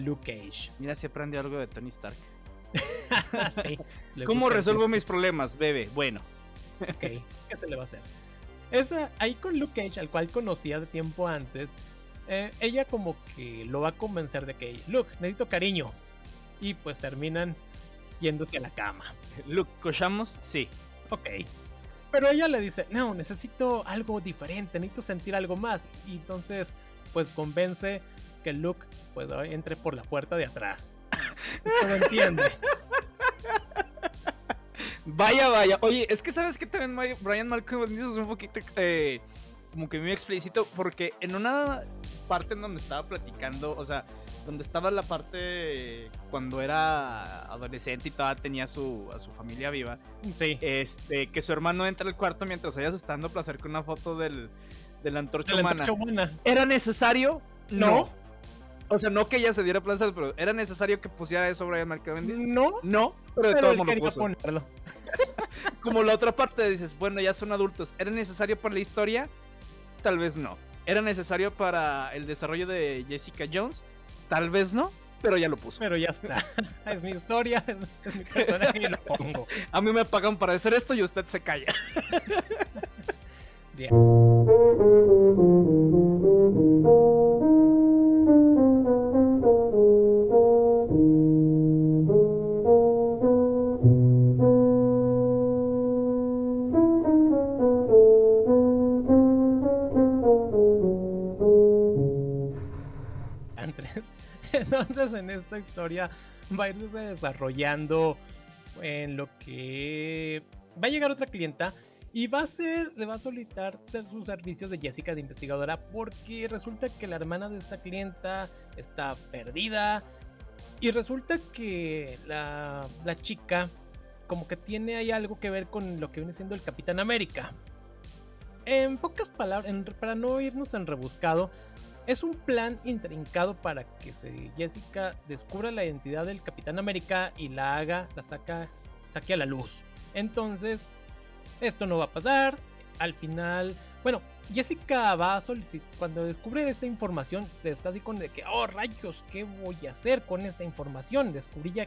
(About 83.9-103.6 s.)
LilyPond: \new Staff \with { instrumentName = "tuba" } { \time 4/4 \tempo 4 = 103 ais,4 ais8 gis8 g8 f8 dis8 f8 | g8 dis8 ais4 dis'4. d'8 | c'8 b8 c'8 ais8 gis4 ais4 | dis2 gis4 ais4 |
b4 b,4 b2~ | b2 e'8 dis'8 cis'8 b8 | a4 b4 c'4 cis'8 c'8 | ais8 gis8 fis4 gis4 cis4 | }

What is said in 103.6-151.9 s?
antes. Entonces, en esta historia va a irse desarrollando en lo que va a llegar otra clienta y va a ser, le va a solicitar ser sus servicios de Jessica de investigadora porque resulta que la hermana de esta clienta está perdida y resulta que la, la chica como que tiene ahí algo que ver con lo que viene siendo el Capitán América. En pocas palabras, para no irnos tan rebuscado, es un plan intrincado para que Jessica descubra la identidad del Capitán América y la haga, la saca, saque a la luz. Entonces, esto no va a pasar. Al final, bueno, Jessica va a solicitar, cuando descubre esta información, se está así con de que, oh rayos, ¿qué voy a hacer con esta información? Descubrí ya